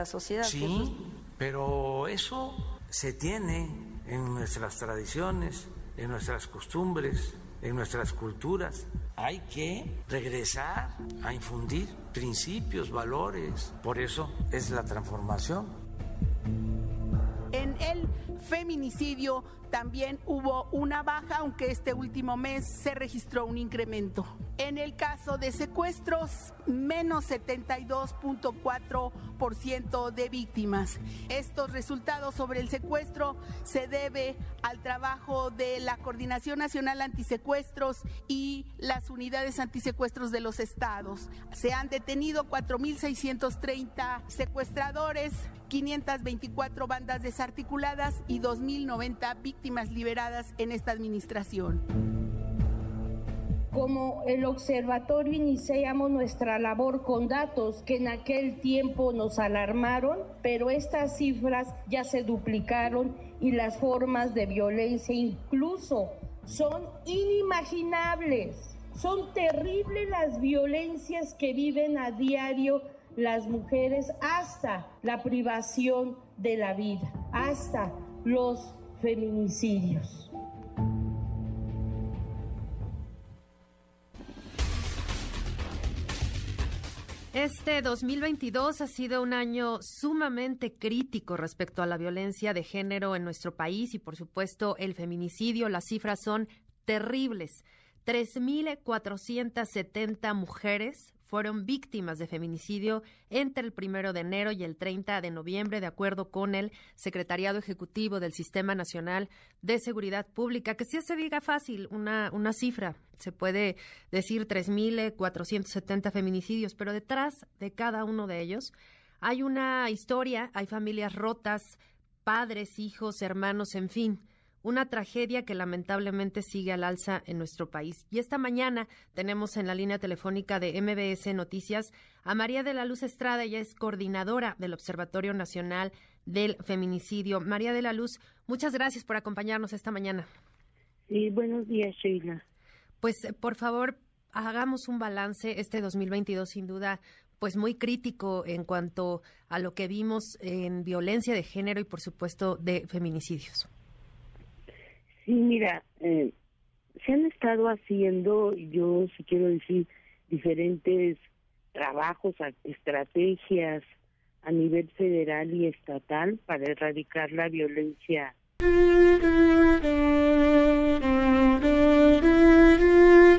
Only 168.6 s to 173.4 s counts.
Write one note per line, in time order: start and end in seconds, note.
168.60 169.20 F4
169.21 169.81 E4
169.82 171.01 D4
171.01 171.61 C4
171.62 172.22 D4
172.22 172.78 E4
172.78 173.38 F4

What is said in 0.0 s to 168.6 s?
sociedad. Sí, pero eso se tiene en nuestras tradiciones, en nuestras costumbres, en nuestras culturas. Hay que regresar a infundir principios, valores. Por eso es la transformación. Feminicidio también hubo una baja, aunque este último mes se registró un incremento. En el caso de secuestros, menos 72.4% de víctimas. Estos resultados sobre el secuestro se debe al trabajo de la Coordinación Nacional Antisecuestros y las unidades antisecuestros de los estados. Se han detenido 4.630 secuestradores, 524 bandas desarticuladas y 2.090 víctimas liberadas en esta administración. Como el observatorio iniciamos nuestra labor con datos que en aquel tiempo nos alarmaron, pero estas cifras ya se duplicaron y las formas de violencia incluso son inimaginables. Son terribles las violencias que viven a diario las mujeres hasta la privación de la vida, hasta los feminicidios. Este 2022 ha sido un año sumamente crítico respecto a la violencia de género en nuestro país y, por supuesto, el feminicidio. Las cifras son terribles. 3.470 mujeres fueron víctimas de feminicidio entre el primero de enero y el 30 de noviembre, de acuerdo con el Secretariado Ejecutivo del Sistema Nacional de Seguridad Pública. Que si se diga fácil una, una cifra, se puede decir 3.470 feminicidios, pero detrás de cada uno de ellos hay una historia, hay familias rotas, padres, hijos, hermanos, en fin una tragedia que lamentablemente sigue al alza en nuestro país. Y esta mañana tenemos en la línea telefónica de MBS Noticias a María de la Luz Estrada, ella es coordinadora del Observatorio Nacional del Feminicidio. María de la Luz, muchas gracias por acompañarnos esta mañana. Sí, buenos días, Sheila. Pues por favor, hagamos un balance este 2022 sin duda pues muy crítico en cuanto a lo que vimos en violencia de género y por supuesto de feminicidios. Sí, mira, eh, se han estado haciendo, yo si quiero decir, diferentes trabajos, estrategias a nivel federal y estatal para erradicar la violencia